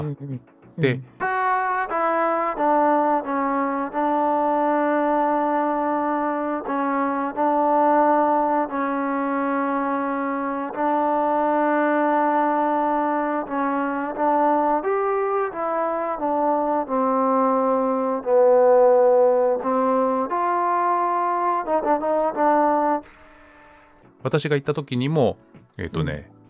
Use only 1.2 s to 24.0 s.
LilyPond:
\new Staff \with { instrumentName = "trombone" } { \time 4/4 \tempo 4 = 88 fis'4 e'4 d'4 cis'4 | d'1 | cis'4 d'2 cis'4~ | cis'2 d'2~ |
d'2 cis'4 d'4 | g'4 e'4 d'4 c'4~ | c'4 b2 c'4 | f'2 dis'16 d'16 dis'8 d'4 | }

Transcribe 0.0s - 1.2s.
うんうんうんうん。で